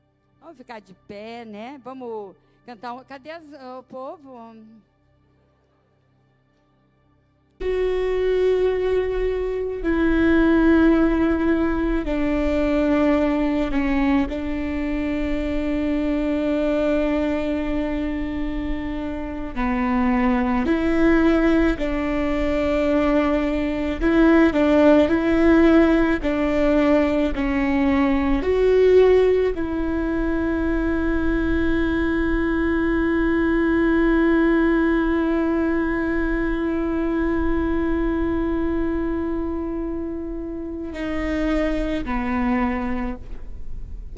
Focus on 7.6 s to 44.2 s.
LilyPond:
\new Staff \with { instrumentName = "viola" } { \time 4/4 \tempo 4 = 54 fis'2 e'2 | d'4. cis'8 d'2~ | d'2~ d'8. b4 e'16~ | e'8. d'2 e'8 d'8 e'16~ |
e'8. d'4 cis'4 fis'4 e'16~ | e'1~ | e'1~ | e'2 dis'4 b4 | }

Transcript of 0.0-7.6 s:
Vamos ficar de pé, né? Vamos cantar. Um... Cadê as, o povo?